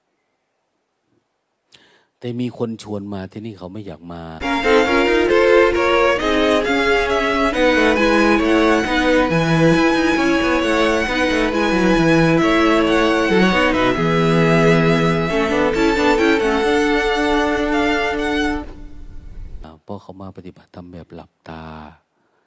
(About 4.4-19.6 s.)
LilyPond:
<<
  \new Staff \with { instrumentName = "violin" } { \time 4/4 \tempo 4 = 135 f''2 c''4 cis''4 | dis''4 f''4 e''4 fis''4 | gis''4 fis''2 gis''4~ | gis''2 fis''2 |
gis''2 e''4 fis''4~ | fis''4 e''2.~ | e''4. a''4 g''8 fis''4~ | fis''2 f''4 fis''4 | }
  \new Staff \with { instrumentName = "violin" } { \time 4/4 ais'8 a'8 ais'4 a'4 ais'4 | gis'2. b'4~ | b'4 cis''4 b'2~ | b'4 cis''2 b'4~ |
b'2 cis''2 | a'16 cis''8. b'8 gis'2~ gis'8~ | gis'8 a'2.~ a'8~ | a'1 | }
  \new Staff \with { instrumentName = "viola" } { \time 4/4 cis'8 dis'8 f'2. | dis'4 cis'2 dis'4 | e'2 dis'4 e'4~ | e'2. dis'4 |
e'1~ | e'8 dis'4 b2~ b8~ | b8 cis'8 d'8 e'8 d'8 e'8 cis'8 d'8~ | d'1 | }
  \new Staff \with { instrumentName = "cello" } { \time 4/4 ais8 c'8 cis'8 dis'8 f'4 ais4 | c'4 cis'2 b8 a8 | gis4 a4 b4 e4 | e'8 dis'8 cis'8 b8 a4 b8 a8 |
gis8 fis8 e4 a2 | fis8 b8 b,8 e2~ e8~ | e8 a8 b8 cis'8 b8 cis'8 a8 d'8~ | d'1 | }
>>